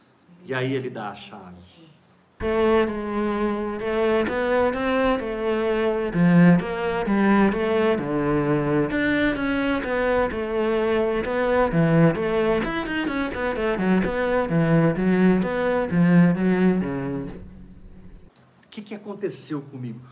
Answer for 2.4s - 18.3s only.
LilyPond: \new Staff \with { instrumentName = "cello" } { \time 4/4 \tempo 4 = 129 a4 gis2 a4 | b4 c'4 a2 | f4 ais4 g4 a4 | d2 d'4 cis'4 |
b4 a2 b4 | e4 a4 e'8 dis'8 cis'8 b8 | a8 fis8 b4 e4 fis4 | b4 f4 fis4 cis4 | }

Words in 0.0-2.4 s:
E aí ele dá a chave.